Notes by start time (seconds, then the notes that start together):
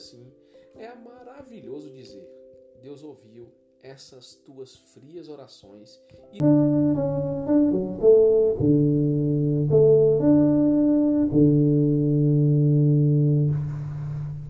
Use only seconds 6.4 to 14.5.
6.40 D4
6.94 C#4
7.46 D4
7.71 F#3
8.01 A3
8.59 D3
9.70 A3
10.19 D4
11.31 D3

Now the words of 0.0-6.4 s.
assim, é maravilhoso dizer: Deus ouviu essas tuas frias orações e